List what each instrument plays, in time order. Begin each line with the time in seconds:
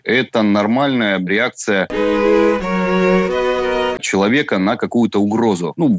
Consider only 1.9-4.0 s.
1.90 cello G#3, viola D#4, violin G#4 B4
2.22 viola E4
2.60 cello F#3, viola F#4, violin A#4 C#5
3.26 cello B3, violin B4 D#5
3.61 violin A#4